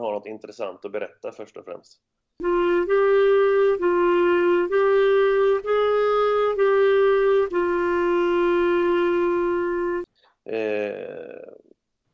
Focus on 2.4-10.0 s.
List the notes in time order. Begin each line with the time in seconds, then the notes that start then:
2.40 F4
2.86 G4
3.78 F4
4.68 G4
5.63 G#4
6.56 G4
7.50 F4